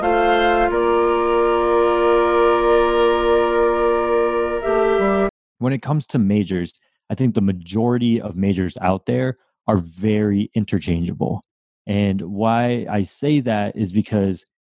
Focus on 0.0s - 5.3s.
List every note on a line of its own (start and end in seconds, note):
0.00 0.68 A3
0.00 4.61 F4
0.00 0.70 C5
0.00 0.70 F5
0.69 4.61 A#3
0.69 5.29 A#4
0.69 4.61 D5
4.61 4.98 A3
4.61 5.29 G4
4.61 5.29 E5
4.98 5.29 G3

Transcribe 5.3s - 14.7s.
When it comes to majors, I think the majority of majors out there are very interchangeable. And why I say that is because